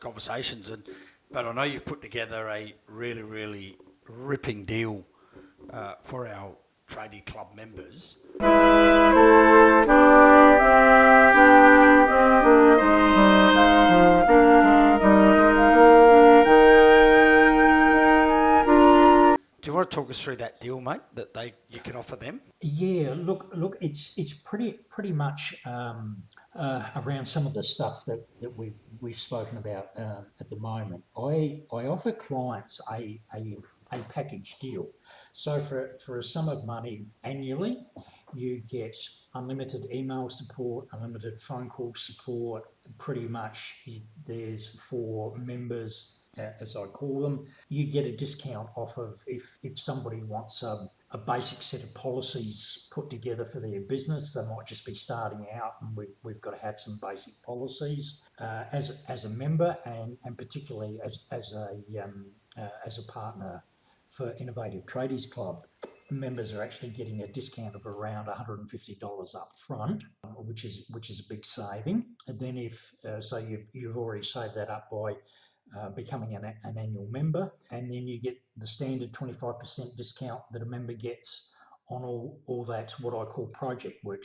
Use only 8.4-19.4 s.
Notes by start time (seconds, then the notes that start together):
8.40 G#3 E4 B4 E5
9.11 A3 A4 C5
9.85 B3 D4 G4 D5
10.58 C4 E5
11.33 B3 D4 G5
12.06 C4 D#5
12.41 A#3 D4
12.77 G#3 D#4 C5
13.14 G3
13.53 G#3 F5
13.88 F3
14.26 A#3 D4 A#4
14.63 G#3
14.99 G3 D#4 D#5
15.36 G#3
15.56 F5
15.71 A#3
16.08 D4
16.44 D#3 D#4 G5
17.91 D#4
18.27 G#5
18.65 D4 F4 A#5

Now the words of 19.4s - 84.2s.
Do you want to talk us through that deal, mate? That they you can offer them? Yeah, look, look, it's it's pretty pretty much um, uh, around some of the stuff that, that we've we've spoken about uh, at the moment. I I offer clients a a a package deal. So for, for a sum of money annually, you get unlimited email support, unlimited phone call support. Pretty much there's for members, as I call them, you get a discount off of if, if somebody wants a, a basic set of policies put together for their business. They might just be starting out and we, we've got to have some basic policies uh, as, as a member and, and particularly as, as, a, um, uh, as a partner for Innovative Tradies Club, members are actually getting a discount of around $150 up front, which is which is a big saving. And then if uh, so, you've, you've already saved that up by uh, becoming an, an annual member, and then you get the standard 25% discount that a member gets on all, all that what I call project work.